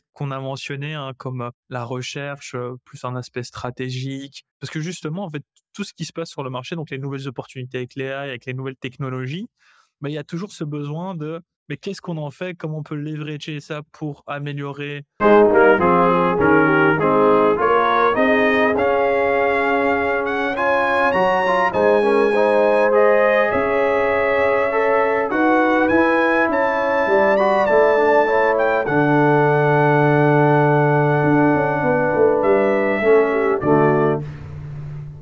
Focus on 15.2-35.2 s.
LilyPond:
<<
  \new Staff \with { instrumentName = "trumpet" } { \time 4/4 \tempo 4 = 101 c''8 ais'8 gis'4 ais'4 gis'4 | cis''4 dis''4 f''2~ | f''8 fis''8 gis''4 ais''4 gis''4~ | gis''4 dis''4 e''2~ |
e''4 fis''4 gis''4 a''4~ | a''8 b''8 a''4. g''8 fis''4~ | fis''1~ | fis''4 e''2 d''4 | }
  \new Staff \with { instrumentName = "horn" } { \time 4/4 dis'4 f'8 gis'4 g'8 dis'4 | ais'4 gis'2.~ | gis'4 cis''2 c''8 ais'8 | c''2 cis''2~ |
cis''4 b'2 cis''4 | d''2 cis''4 a'4~ | a'1 | b'2 a'8 g'8 fis'4 | }
  \new Staff \with { instrumentName = "trombone" } { \time 4/4 gis8 ais8 c'4 cis'4 c'4 | f'4 dis'4 cis'2~ | cis'4 f'4 fis'8 f'8 dis'8 cis'8 | dis'4 gis'2. |
a'4 fis'4 e'2~ | e'8 fis'8 e'8 d'8 e'4 d'4~ | d'1~ | d'2 cis'4 a4 | }
  \new Staff \with { instrumentName = "tuba" } { \time 4/4 gis8 g8 f4 dis4 gis4 | ais4 c'4 cis'2~ | cis'2 fis4 gis4~ | gis2 cis'2~ |
cis'4 dis'4 e'4 cis'4 | g4 a2 d4~ | d2. d'8 cis'8 | b8 a8 g4 a4 d4 | }
>>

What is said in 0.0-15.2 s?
qu'on a mentionnés, hein, comme euh, la recherche, euh, plus un aspect stratégique. Parce que justement, en fait, tout ce qui se passe sur le marché, donc les nouvelles opportunités avec l'AI, avec les nouvelles technologies, bah, il y a toujours ce besoin de mais qu'est-ce qu'on en fait? Comment on peut leverager ça pour améliorer